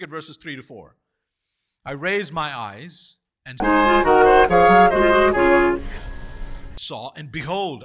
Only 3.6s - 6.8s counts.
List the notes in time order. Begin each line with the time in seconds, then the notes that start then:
3.60 G#3 D#4 C5 G#5
3.86 F4
4.03 D#3 F#4 A#4 F#5
4.25 C5
4.48 F3 G#4 C#5 F5
4.68 F#3
4.90 G#3 F#4 C5 D#5
5.01 F4
5.11 F#4
5.31 C#3 F4 G#4 C#5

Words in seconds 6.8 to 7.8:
saw, and behold,